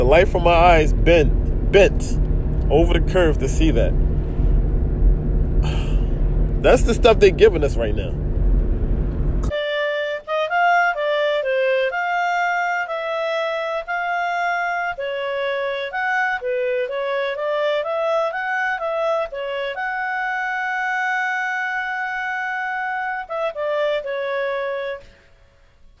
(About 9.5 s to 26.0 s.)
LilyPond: \new Staff \with { instrumentName = "clarinet" } { \time 4/4 \tempo 4 = 124 d''4. dis''8 f''4 d''4 | c''4 f''2 e''4~ | e''4 f''2~ f''16 cis''8.~ | cis''4~ cis''16 fis''4 b'4 cis''8.~ |
cis''16 d''4 e''4 fis''4 e''8.~ | e''16 cis''4 fis''2~ fis''8.~ | fis''1~ | fis''8 e''8 d''4 cis''2 | }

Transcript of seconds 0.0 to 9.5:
light from our eyes bent, bent over the curve to see that. That's the stuff they're giving us right now.